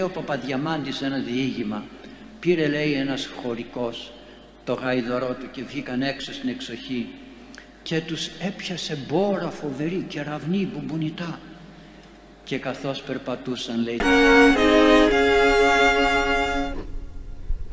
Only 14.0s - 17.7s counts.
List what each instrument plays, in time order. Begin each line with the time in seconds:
14.00 cello A#3, viola C#4, violin A#4 F#5
14.52 cello C4, viola D#4, violin G#4 D#5
15.10 viola C#4, cello C#4, violin F5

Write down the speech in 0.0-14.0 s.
ο Παπαδιαμάντης σε ένα διήγημα πήρε λέει ένας χωρικός το γαϊδωρό του και βγήκαν έξω στην εξοχή και τους έπιασε μπόρα φοβερή και ραυνή μπουμπουνιτά και καθώς περπατούσαν λέει